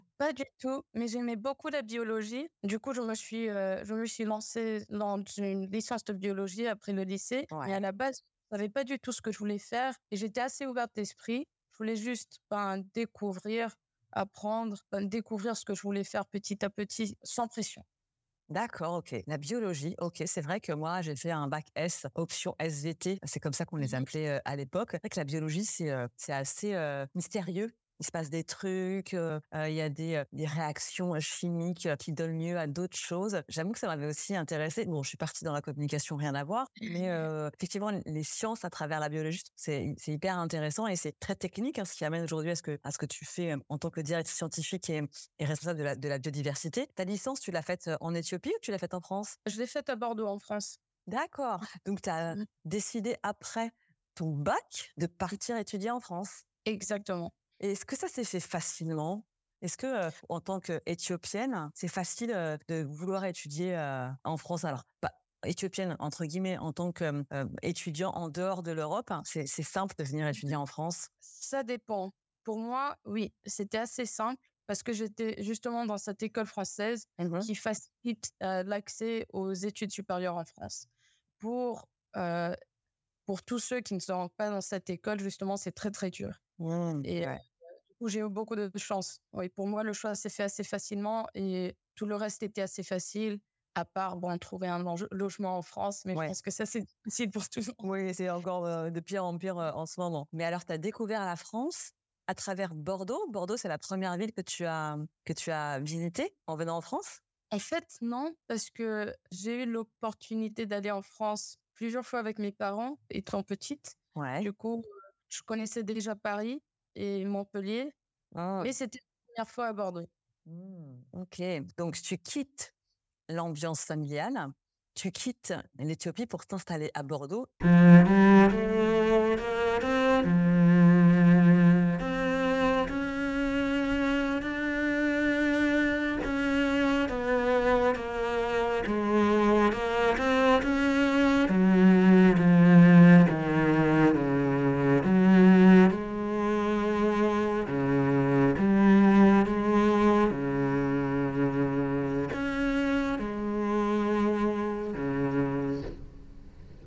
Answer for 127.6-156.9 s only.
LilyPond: \new Staff \with { instrumentName = "cello" } { \time 4/4 \tempo 4 = 68 f8 g8 a4 ais8 c'8 f4~ | f4 c'4 cis'4.~ cis'16 d'16~ | d'4.~ d'16 cis'4 b4 ais16~ | ais8. gis4 ais8 c'8 cis'4 fis16~ |
fis8. f4 dis4 cis4 fis16~ | fis8. gis2 cis4 g16~ | g8. gis4 cis2~ cis16 | cis'4 gis2 cis4 | }